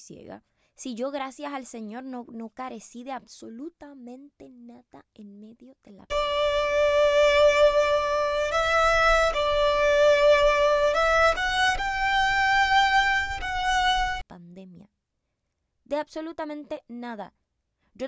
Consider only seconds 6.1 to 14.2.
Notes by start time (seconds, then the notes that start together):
6.10 D5
8.51 E5
9.33 D5
10.94 E5
11.36 F#5
11.78 G5
13.40 F#5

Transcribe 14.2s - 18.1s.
pandemia. De absolutamente nada. Yo